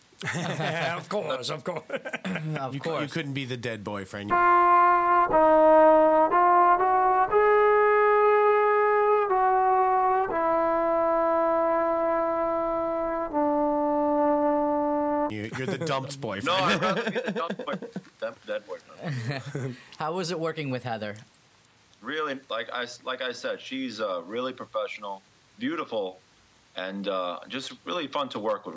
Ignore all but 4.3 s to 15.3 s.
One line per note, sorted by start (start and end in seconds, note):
4.30 5.29 F4
5.31 6.30 D#4
6.30 6.79 F4
6.79 7.29 F#4
7.30 9.29 G#4
9.29 10.29 F#4
10.30 13.30 E4
13.30 15.30 D4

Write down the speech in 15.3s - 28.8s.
You, you're the dumps boyfriend. No, I'd rather be the dump boy. That, that boyfriend. How was it working with Heather? Really, like I like I said, she's uh, really professional, beautiful, and uh, just really fun to work with.